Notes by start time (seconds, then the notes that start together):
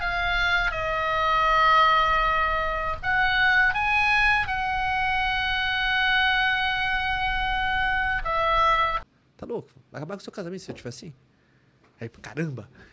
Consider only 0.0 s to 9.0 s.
0.00 F5
0.71 D#5
3.02 F#5
3.74 G#5
4.47 F#5
8.24 E5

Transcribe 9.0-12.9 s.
Tá louco? Vai acabar com o seu casamento se eu estiver assim. Aí, caramba.